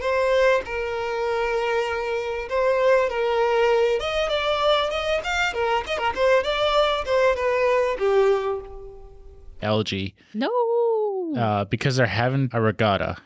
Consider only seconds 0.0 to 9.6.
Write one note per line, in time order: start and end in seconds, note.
0.00 0.61 C5
0.65 2.48 A#4
2.49 3.09 C5
3.09 3.99 A#4
3.99 4.29 D#5
4.29 4.90 D5
4.90 5.21 D#5
5.23 5.53 F5
5.53 5.84 A#4
5.86 5.97 D#5
5.97 6.13 A#4
6.15 6.43 C5
6.43 7.04 D5
7.05 7.35 C5
7.35 7.96 B4
7.98 8.60 G4